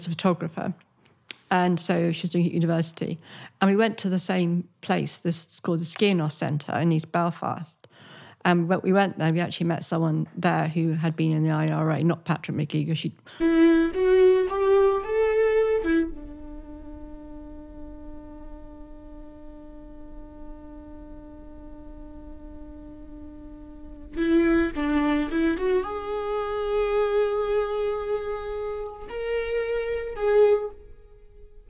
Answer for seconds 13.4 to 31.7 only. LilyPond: \new Staff \with { instrumentName = "viola" } { \time 4/4 \tempo 4 = 111 e'4 fis'4 g'4 a'4~ | a'8 e'8 d'2.~ | d'1~ | d'1~ |
d'1 | e'4 d'4 e'8 fis'8 gis'4~ | gis'1~ | gis'4 ais'2 gis'4 | }